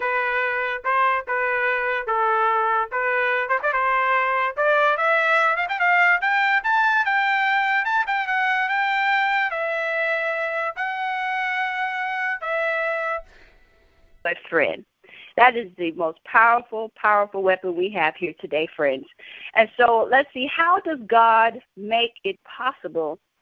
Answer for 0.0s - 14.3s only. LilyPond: \new Staff \with { instrumentName = "trumpet" } { \time 4/4 \tempo 4 = 145 b'2 c''4 b'4~ | b'4 a'2 b'4~ | b'8 c''16 d''16 c''2 d''4 | e''4. f''16 g''16 f''4 g''4 |
a''4 g''2 a''8 g''8 | fis''4 g''2 e''4~ | e''2 fis''2~ | fis''2 e''2 | }